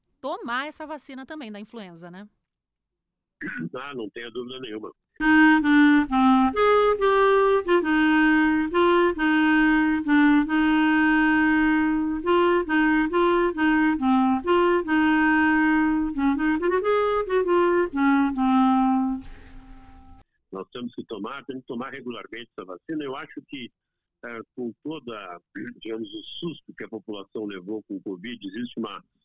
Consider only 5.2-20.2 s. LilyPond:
\new Staff \with { instrumentName = "clarinet" } { \time 4/4 \tempo 4 = 137 dis'4 d'4 c'4 gis'4 | g'4. f'8 dis'2 | f'4 dis'2 d'4 | dis'1 |
f'4 dis'4 f'4 dis'4 | c'4 f'4 dis'2~ | dis'4 cis'8 dis'8 f'16 fis'16 gis'4 fis'8 | f'4 cis'4 c'2 | }